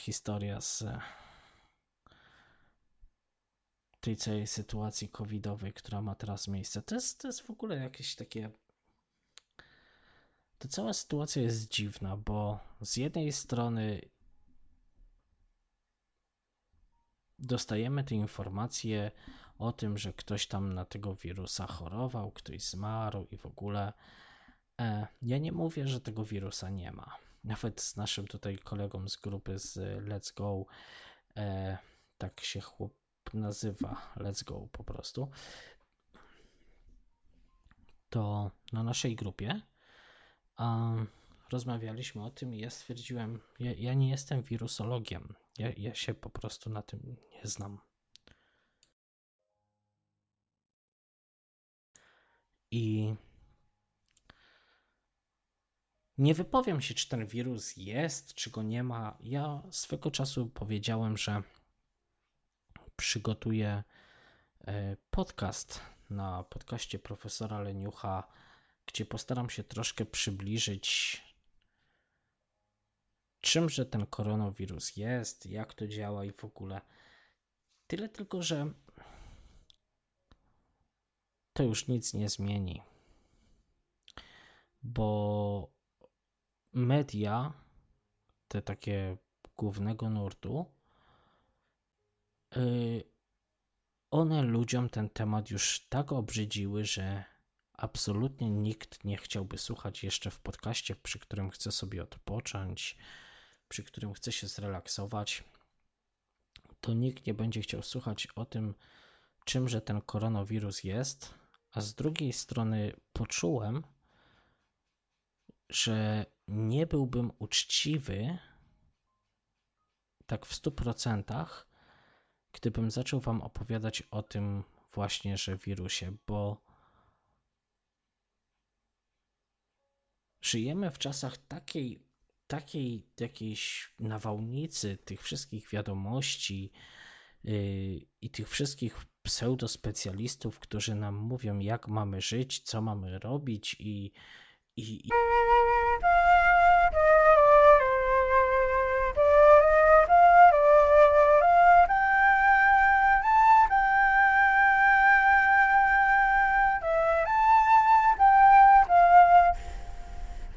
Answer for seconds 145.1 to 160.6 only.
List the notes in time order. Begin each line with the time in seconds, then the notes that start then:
145.10 A#4
146.01 F5
146.92 D#5
147.36 D5
147.79 C5
149.16 D5
149.60 D#5
150.07 F5
150.51 D5
151.41 F5
151.87 G5
153.22 A5
153.69 G5
156.81 E5
157.25 A5
158.18 G5
158.88 F5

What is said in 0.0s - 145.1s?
historia z tej całej sytuacji covidowej, która ma teraz miejsce. To jest, to jest w ogóle jakieś takie. Ta cała sytuacja jest dziwna, bo z jednej strony dostajemy te informacje o tym, że ktoś tam na tego wirusa chorował, ktoś zmarł i w ogóle. E, ja nie mówię, że tego wirusa nie ma. Nawet z naszym tutaj kolegą z grupy z Let's Go, e, tak się chłop nazywa, Let's Go po prostu, to na naszej grupie rozmawialiśmy o tym i ja stwierdziłem, ja, ja nie jestem wirusologiem, ja, ja się po prostu na tym nie znam. I Nie wypowiem się, czy ten wirus jest, czy go nie ma. Ja swego czasu powiedziałem, że przygotuję e, podcast na podcaście profesora Leniucha, gdzie postaram się troszkę przybliżyć, czymże ten koronawirus jest, jak to działa i w ogóle. Tyle tylko, że to już nic nie zmieni, bo media, te takie głównego nurtu, y, one ludziom ten temat już tak obrzydziły, że absolutnie nikt nie chciałby słuchać jeszcze w podcaście, przy którym chce sobie odpocząć, przy którym chce się zrelaksować. To nikt nie będzie chciał słuchać o tym, czymże ten koronawirus jest, a z drugiej strony poczułem, że nie byłbym uczciwy tak w 100%, gdybym zaczął Wam opowiadać o tym właśnie, że wirusie, bo żyjemy w czasach takiej, takiej jakiejś nawałnicy tych wszystkich wiadomości yy, i tych wszystkich pseudospecjalistów, którzy nam mówią, jak mamy żyć, co mamy robić i, i,